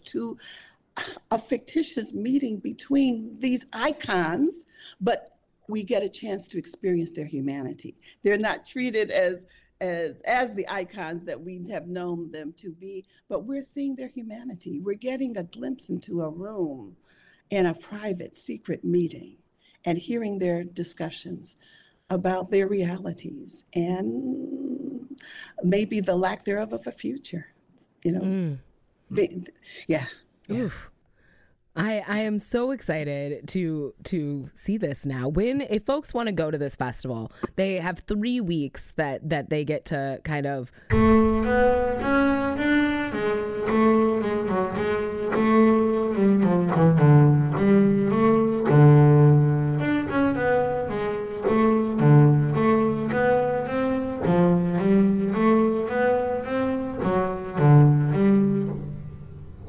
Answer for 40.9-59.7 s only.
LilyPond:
\new Staff \with { instrumentName = "double bass" } { \time 4/4 \tempo 4 = 108 a4 b4 cis'4 d'4 | gis4 a4 gis8 fis8 gis4 | a4. g8 f8 e8 d4 | g4 a4 d2 |
d'8 cis'8 b4 gis4 a4 | d4 a4 b4 c'4 | f4 g4 a4 b4 | c'4 fis4 d4 g4 | }